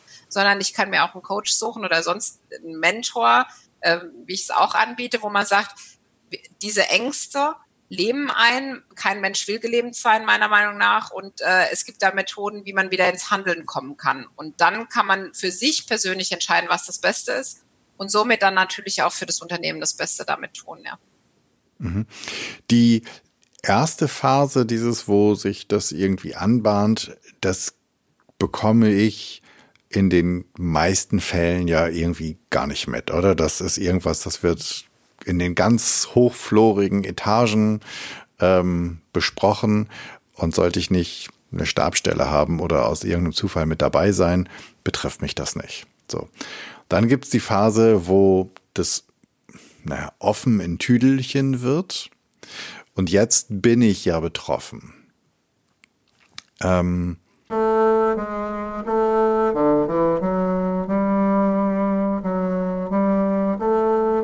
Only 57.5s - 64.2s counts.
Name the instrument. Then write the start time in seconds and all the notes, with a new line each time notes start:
bassoon
57.50 A3
58.16 G#3
58.86 A3
59.53 D3
59.87 E3
60.20 F#3
60.87 G3
62.23 F#3
62.90 G3
63.58 A3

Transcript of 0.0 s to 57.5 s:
sondern ich kann mir auch einen Coach suchen oder sonst einen Mentor, äh, wie ich es auch anbiete, wo man sagt, diese Ängste Leben ein. Kein Mensch will gelähmt sein, meiner Meinung nach. Und äh, es gibt da Methoden, wie man wieder ins Handeln kommen kann. Und dann kann man für sich persönlich entscheiden, was das Beste ist. Und somit dann natürlich auch für das Unternehmen das Beste damit tun, ja. Mhm. Die erste Phase dieses, wo sich das irgendwie anbahnt, das bekomme ich in den meisten Fällen ja irgendwie gar nicht mit, oder? Das ist irgendwas, das wird in den ganz hochflorigen Etagen ähm, besprochen und sollte ich nicht eine Stabstelle haben oder aus irgendeinem Zufall mit dabei sein, betrifft mich das nicht. So. Dann gibt's die Phase, wo das naja, offen in Tüdelchen wird. Und jetzt bin ich ja betroffen. Ähm,